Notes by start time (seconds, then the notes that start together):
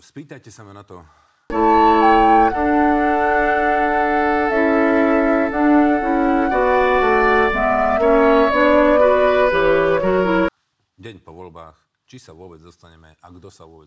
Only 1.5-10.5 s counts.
1.50 A3 E4 C#5 A5
2.01 G5
2.49 D4 A4 F#5
4.49 C#4 E4 E5
5.50 D4 F#5
6.00 C#4 E4
6.50 B3 F#4 D5
7.00 A3
7.50 G#3 B3 E5
7.98 A#3 C#4 C#5
8.50 B3 D4 D5
8.99 F#4 B4
9.50 E3 G4 C#5
10.01 F#3 F#4 A#4
10.24 E4